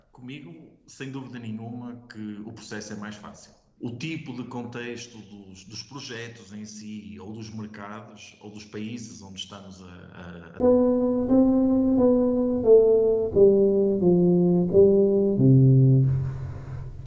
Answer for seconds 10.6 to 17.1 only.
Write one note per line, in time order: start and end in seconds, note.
10.60 11.28 B3
11.29 11.97 C4
11.97 12.63 B3
12.63 13.31 A3
13.34 14.00 G3
14.00 14.68 F3
14.72 15.37 G3
15.37 16.05 C3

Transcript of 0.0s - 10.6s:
Comigo, sem dúvida nenhuma, que o processo é mais fácil o tipo de contexto dos, dos, projetos em si, ou dos mercados, ou dos países onde estamos a, a, a